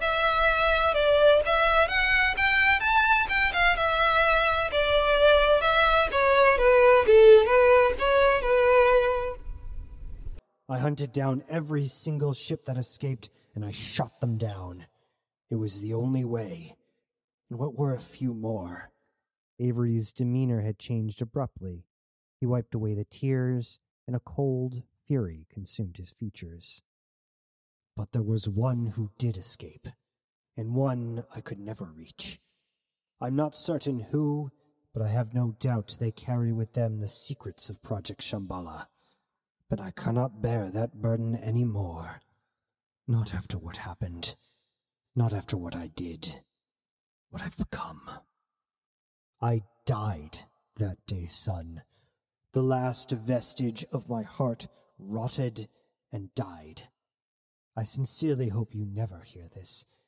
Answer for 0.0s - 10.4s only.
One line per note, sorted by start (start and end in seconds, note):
0.00 0.94 E5
0.94 1.40 D5
1.45 1.88 E5
1.88 2.35 F#5
2.37 2.80 G5
2.80 3.27 A5
3.29 3.52 G5
3.53 3.76 F5
3.76 4.70 E5
4.72 5.61 D5
5.61 6.08 E5
6.11 6.58 C#5
6.58 7.05 B4
7.06 7.46 A4
7.46 7.93 B4
7.99 8.41 C#5
8.41 9.35 B4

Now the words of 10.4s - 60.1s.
I hunted down every single ship that escaped and I shot them down. It was the only way. And what were a few more? Avery's demeanor had changed abruptly. He wiped away the tears, and a cold fury consumed his features. But there was one who did escape, and one I could never reach. I'm not certain who but I have no doubt they carry with them the secrets of Project Shambhala. But I cannot bear that burden any more. Not after what happened. Not after what I did. What I've become. I died that day, son. The last vestige of my heart rotted and died. I sincerely hope you never hear this,